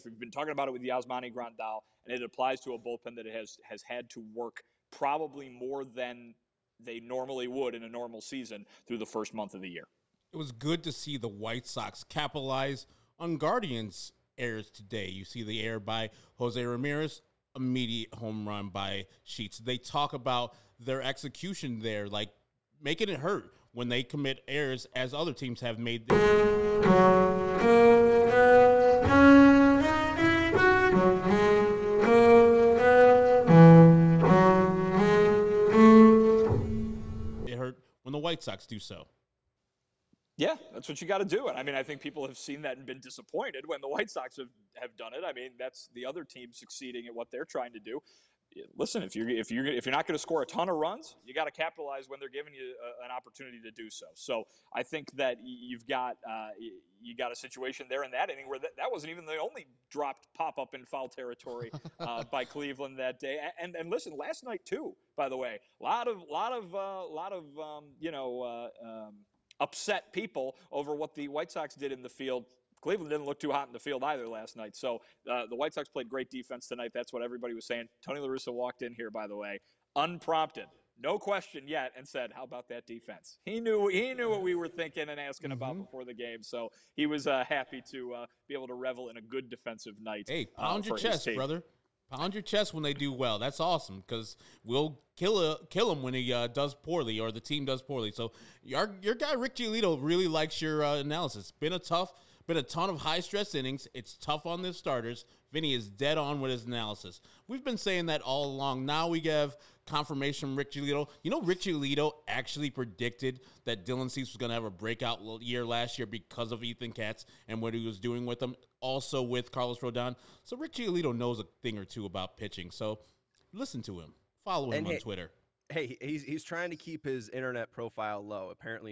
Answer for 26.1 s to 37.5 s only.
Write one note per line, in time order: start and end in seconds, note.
26.10 26.84 G#3
26.86 27.60 F#3
27.60 28.29 A#3
28.29 29.03 B3
29.08 29.80 C#4
29.80 30.16 D#4
30.16 30.53 E4
30.56 30.92 F#4
30.92 31.29 F#3
31.29 32.03 G#3
32.05 32.78 A#3
32.78 33.48 B3
33.48 34.22 E3
34.27 34.97 F#3
34.97 35.71 G#3
35.72 36.46 A3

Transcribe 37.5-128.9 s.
it hurt when the White Sox do so. Yeah, that's what you got to do. And I mean, I think people have seen that and been disappointed when the White Sox have, have done it. I mean, that's the other team succeeding at what they're trying to do. Listen, if you're if you're if you're not going to score a ton of runs, you got to capitalize when they're giving you a, an opportunity to do so. So I think that you've got uh, you got a situation there in that inning where that, that wasn't even the only dropped pop up in foul territory uh, by Cleveland that day. And and listen, last night too, by the way, a lot of lot of uh, lot of um, you know. Uh, um, upset people over what the White Sox did in the field. Cleveland didn't look too hot in the field either last night. So uh, the White Sox played great defense tonight. That's what everybody was saying. Tony La Russa walked in here, by the way, unprompted, no question yet, and said, "How about that defense?" He knew he knew what we were thinking and asking mm-hmm. about before the game. So he was uh, happy to uh, be able to revel in a good defensive night. Hey, pound uh, your chest, brother. Pound your chest when they do well. That's awesome because we'll kill a, kill him when he uh, does poorly or the team does poorly. So your your guy Rick Giolito really likes your uh, analysis. Been a tough, been a ton of high stress innings. It's tough on the starters. Vinny is dead on with his analysis. We've been saying that all along. Now we have confirmation from Rick Giolito. You know, Rick Giolito actually predicted that Dylan Cease was going to have a breakout year last year because of Ethan Katz and what he was doing with them. Also with Carlos Rodon. So Rick Giolito knows a thing or two about pitching. So listen to him. Follow him and on hey, Twitter. Hey, he's he's trying to keep his internet profile low. Apparently,